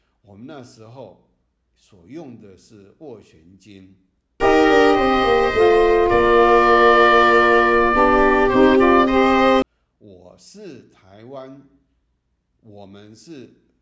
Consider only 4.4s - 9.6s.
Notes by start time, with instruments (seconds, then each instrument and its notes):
4.40 tuba D#4, saxophone G4, viola A#4, oboe D#5
4.69 tuba D4
4.95 tuba C4, viola C5
5.23 tuba A#3
5.54 tuba A3, saxophone F4
6.09 tuba A#3, viola A#4, oboe D5
7.92 tuba B3, saxophone D4, viola G4
8.49 tuba C4, saxophone D#4, oboe C5
8.77 saxophone F4, oboe D5
9.06 saxophone G4, viola C5, oboe D#5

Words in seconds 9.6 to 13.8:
我是台湾，我们是，